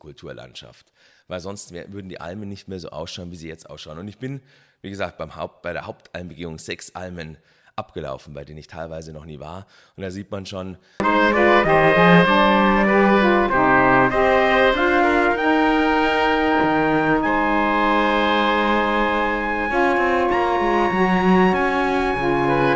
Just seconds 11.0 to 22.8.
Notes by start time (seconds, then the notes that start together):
11.00 G#3 D#4 C5
11.32 F4 B4 D5
11.62 D#3 G4 C5 D#5
11.93 F3 G#4
12.24 G3 D4 D5
12.86 G4 B4
13.19 F4
13.48 C3 D#4 G4 C5
14.10 C4 G4 C5 D#5
14.73 D4 F4 F5
15.03 A#4
15.31 D#4 G5
15.38 D#4
16.62 D#3
17.21 G#3 C5 G#5
19.68 C#4 F4 C#5
19.97 C4
20.30 A#3 A#5
20.59 G#3
20.90 F#3 F#4
21.52 C#4 G#5
22.14 C#3 F4
22.47 B4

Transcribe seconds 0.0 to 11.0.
Kulturlandschaft, weil sonst würden die Almen nicht mehr so ausschauen, wie sie jetzt ausschauen. Und ich bin, wie gesagt, beim Haupt, bei der Hauptalmbegehung sechs Almen abgelaufen, bei denen ich teilweise noch nie war. Und da sieht man schon,